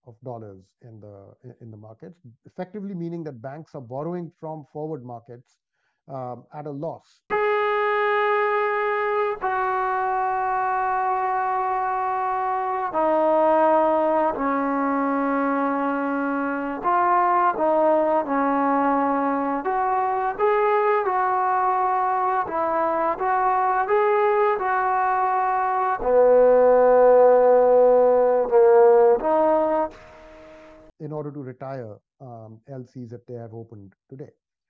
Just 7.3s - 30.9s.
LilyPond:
\new Staff \with { instrumentName = "trombone" } { \time 4/4 \tempo 4 = 85 gis'2. fis'4~ | fis'1 | dis'2 cis'2~ | cis'4. f'4 dis'4 cis'8~ |
cis'4. fis'4 gis'4 fis'8~ | fis'4. e'4 fis'4 gis'8~ | gis'8 fis'2 b4.~ | b2 ais4 dis'4 | }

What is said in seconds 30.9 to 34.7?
in order to retire um, LCs that they have opened today.